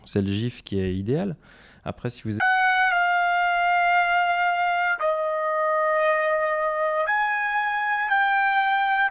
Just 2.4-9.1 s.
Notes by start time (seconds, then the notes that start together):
2.40 F#5
2.91 F5
4.99 D#5
7.06 G#5
8.09 G5